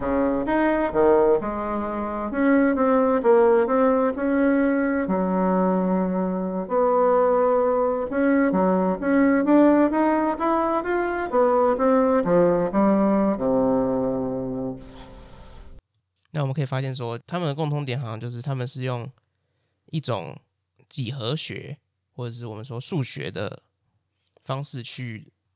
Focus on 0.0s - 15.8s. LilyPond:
\new Staff \with { instrumentName = "bassoon" } { \time 4/4 \tempo 4 = 130 cis4 dis'4 dis4 gis4~ | gis4 cis'4 c'4 ais4 | c'4 cis'2 fis4~ | fis2~ fis8 b4.~ |
b4. cis'4 fis4 cis'8~ | cis'8 d'4 dis'4 e'4 f'8~ | f'8 b4 c'4 f4 g8~ | g4 c2. | }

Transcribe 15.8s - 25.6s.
那我们可以发现说，他们的共同点好像就是他们是用一种几何学，或者是我们说数学的方式去